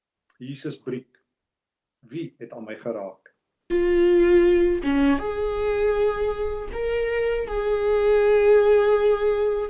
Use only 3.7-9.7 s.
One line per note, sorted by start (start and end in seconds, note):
3.70 4.82 F4
4.82 5.18 C#4
5.18 6.68 G#4
6.72 7.47 A#4
7.47 9.69 G#4